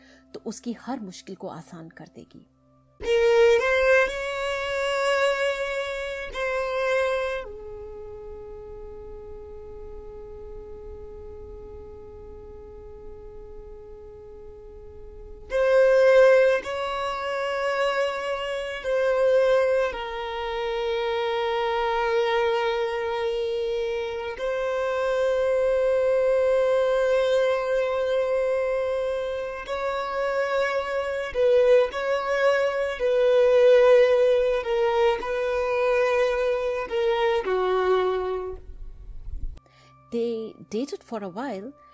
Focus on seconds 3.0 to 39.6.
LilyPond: \new Staff \with { instrumentName = "violin" } { \time 4/4 \tempo 4 = 54 ais'8 c''8 cis''2 c''4 | gis'1~ | gis'2.~ gis'16 c''8.~ | c''16 cis''2 c''4 ais'8.~ |
ais'2.~ ais'16 c''8.~ | c''1 | cis''4. b'8 cis''4 b'4~ | b'8 ais'8 b'4. ais'8 fis'4 | }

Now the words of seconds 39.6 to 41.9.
They dated for a while